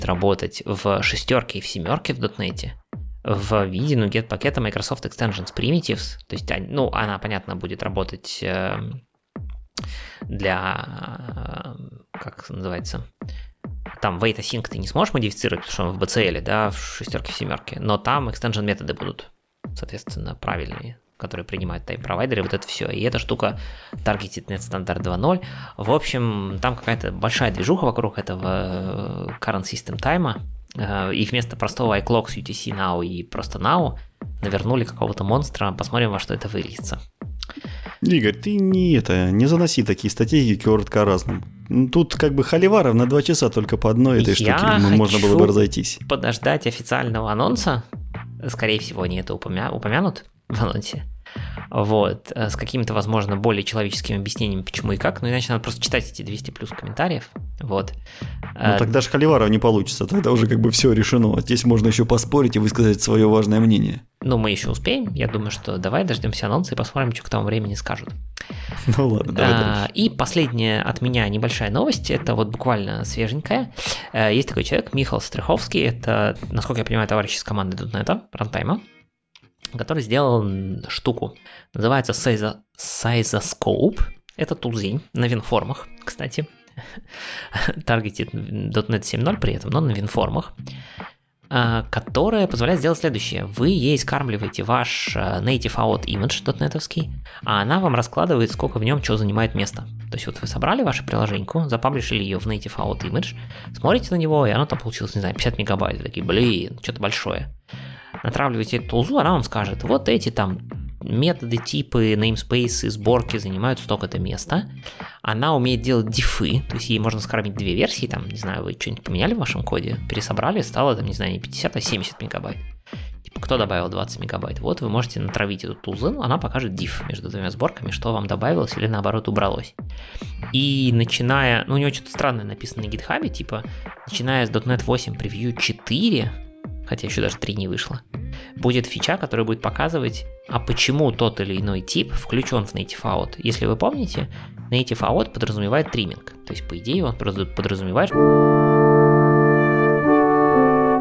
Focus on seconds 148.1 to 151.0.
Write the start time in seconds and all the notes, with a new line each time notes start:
148.10 D3 A3 F4 D5
150.02 D4 F#4 A4
150.54 C4